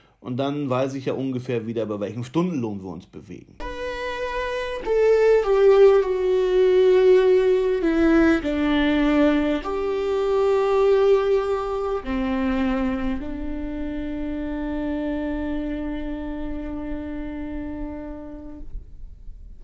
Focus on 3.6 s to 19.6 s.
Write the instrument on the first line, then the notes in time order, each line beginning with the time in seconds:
viola
3.60 B4
4.85 A4
5.43 G4
6.02 F#4
7.81 E4
8.42 D4
9.63 G4
12.03 C4
13.19 D4